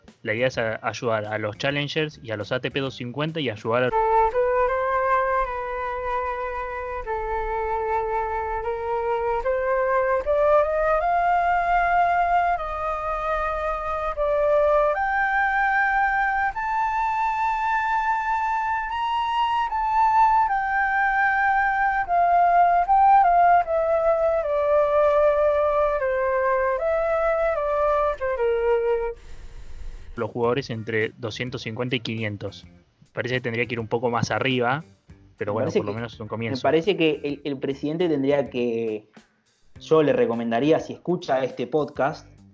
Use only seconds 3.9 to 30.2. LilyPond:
\new Staff \with { instrumentName = "flute" } { \time 4/4 \tempo 4 = 76 a'8 b'8 c''4 b'2 | a'2 ais'4 c''4 | d''8 dis''8 f''2 dis''4~ | dis''4 d''4 g''2 |
a''2. ais''4 | a''4 g''2 f''4 | g''8 f''8 e''4 d''2 | c''4 e''4 d''8. c''16 ais'4 | }